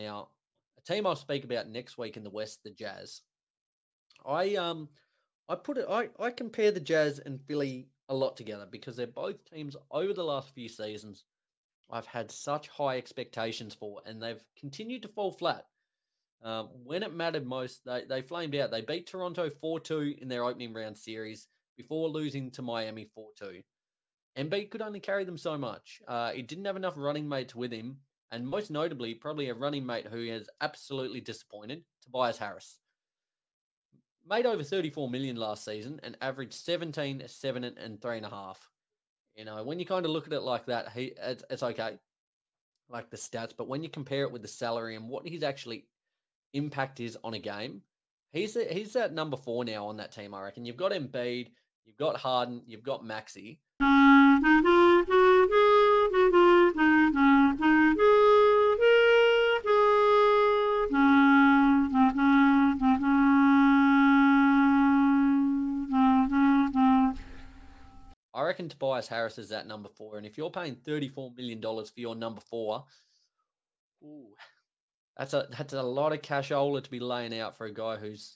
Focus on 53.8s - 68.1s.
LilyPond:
\new Staff \with { instrumentName = "clarinet" } { \time 4/4 \tempo 4 = 144 cis'4. dis'8 f'4 fis'4 | gis'4. fis'8 f'4 dis'4 | cis'4 dis'4 gis'2 | ais'2 gis'2~ |
gis'4 cis'2~ cis'8 c'8 | cis'4. c'8 cis'2~ | cis'1~ | cis'4 c'4 cis'4 c'4 | }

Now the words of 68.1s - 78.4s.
I reckon Tobias Harris is at number four, and if you're paying thirty four million dollars for your number four, ooh, that's a that's a lot of cashola to be laying out for a guy who's